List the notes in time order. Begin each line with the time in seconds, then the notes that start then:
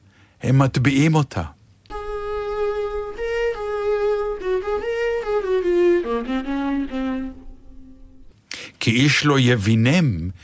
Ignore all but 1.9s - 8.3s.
1.90 G#4
3.17 A#4
3.54 G#4
4.40 F#4
4.62 G#4
4.81 A#4
5.23 G#4
5.43 F#4
5.62 F4
6.04 A#3
6.25 C4
6.44 C#4
6.90 C4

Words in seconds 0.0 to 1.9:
הם מטביעים אותה,